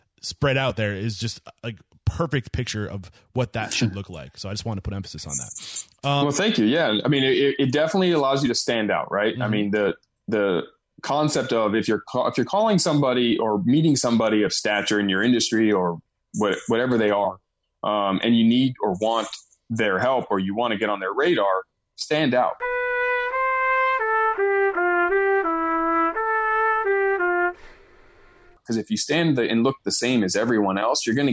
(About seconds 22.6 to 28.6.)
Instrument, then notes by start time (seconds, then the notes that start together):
trumpet
22.60 B4
23.31 C5
23.99 A4
24.37 G4
24.75 F4
25.10 G4
25.43 E4
26.15 A4
26.84 G4
27.18 F4